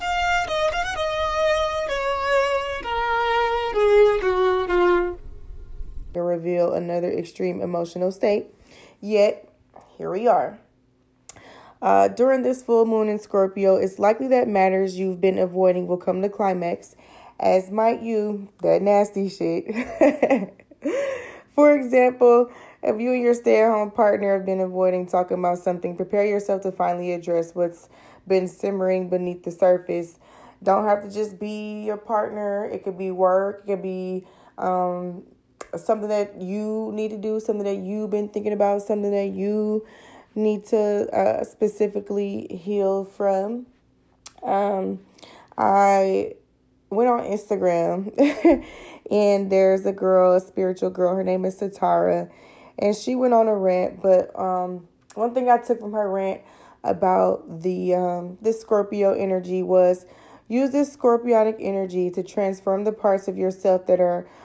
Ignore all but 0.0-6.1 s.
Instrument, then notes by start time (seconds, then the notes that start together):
violin
0.00 F5
0.47 D#5
0.72 F5
0.84 F#5
0.95 D#5
1.88 C#5
2.82 A#4
3.73 G#4
4.22 F#4
4.67 F4